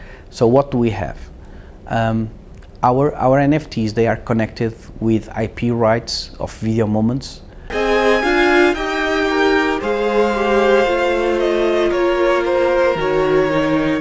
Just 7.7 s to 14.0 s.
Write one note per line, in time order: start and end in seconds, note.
7.70 8.23 C4
7.70 8.23 G#4
7.70 8.22 D#5
7.70 8.74 G#5
8.22 8.73 D4
8.22 8.75 F4
8.22 8.74 F5
8.73 9.78 D#4
8.73 9.81 G4
8.73 9.27 D#5
8.73 9.79 G5
9.29 9.80 A#4
9.80 10.85 G#3
9.80 10.34 G#4
9.80 11.89 C5
9.80 11.39 F5
10.35 10.86 G4
10.85 11.91 A3
10.85 12.96 F4
11.39 11.91 D#5
11.89 12.95 A#3
11.89 14.00 A#4
11.89 12.44 C#5
12.45 12.97 C5
12.95 14.00 D#3
12.95 13.49 F#4
12.95 14.00 C#5
13.50 14.00 D#4